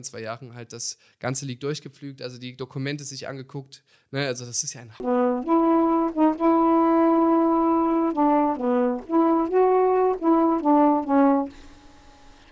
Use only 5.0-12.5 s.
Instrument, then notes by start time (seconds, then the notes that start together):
saxophone
5.00 B3
5.43 E4
6.12 D#4
6.35 E4
8.12 D4
8.56 B3
9.06 E4
9.48 F#4
10.18 E4
10.61 D4
11.04 C#4